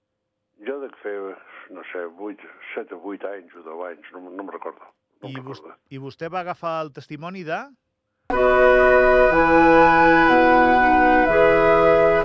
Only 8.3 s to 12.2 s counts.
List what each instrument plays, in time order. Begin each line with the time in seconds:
8.30 bassoon B3, clarinet F#4, oboe B4, flute D#5
9.29 bassoon E3, clarinet E4, flute G#5
10.27 bassoon B2, flute F#5
10.78 clarinet D#4
11.25 bassoon E3, clarinet G#4, flute E5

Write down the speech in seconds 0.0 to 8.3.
Jo dec fer, no sé, 8, 7 o 8 anys o 10 anys, no, no me'n recordo. No I, vostè, I vostè va agafar el testimoni de?